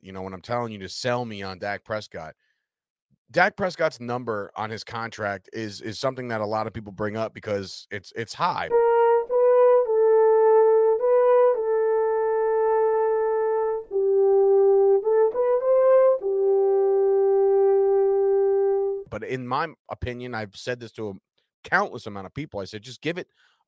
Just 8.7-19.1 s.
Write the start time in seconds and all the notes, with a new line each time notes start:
8.70 A#4
9.29 B4
9.85 A4
10.99 B4
11.54 A4
13.90 G4
15.03 A4
15.33 B4
15.60 C5
16.21 G4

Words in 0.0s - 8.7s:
You know, when I'm telling you to sell me on Dak Prescott, Dak Prescott's number on his contract is is something that a lot of people bring up because it's it's high.